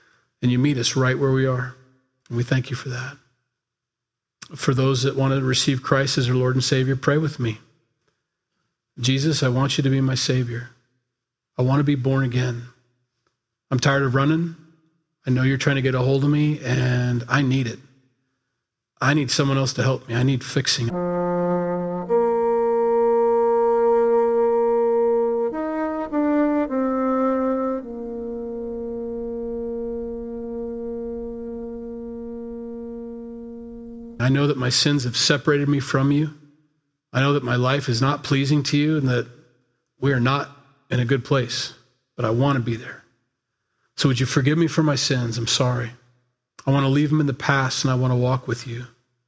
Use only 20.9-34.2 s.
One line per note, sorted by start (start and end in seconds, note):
20.90 22.05 F3
22.07 25.50 A#3
25.50 26.08 D#4
26.10 26.68 D4
26.68 27.81 C4
27.81 34.15 A#3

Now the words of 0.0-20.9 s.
and you meet us right where we are. And we thank you for that. For those that want to receive Christ as their Lord and Savior, pray with me. Jesus, I want you to be my Savior. I want to be born again. I'm tired of running. I know you're trying to get a hold of me, and I need it. I need someone else to help me. I need fixing.